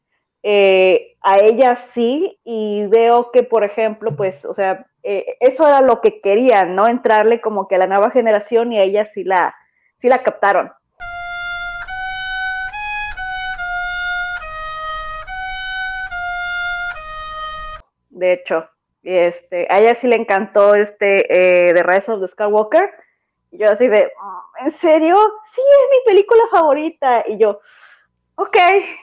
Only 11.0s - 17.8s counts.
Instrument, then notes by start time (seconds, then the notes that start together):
oboe
11.00 F5
11.87 F#5
12.71 G#5
13.16 F#5
13.57 F5
14.40 D#5
15.26 F#5
16.10 F5
16.94 D#5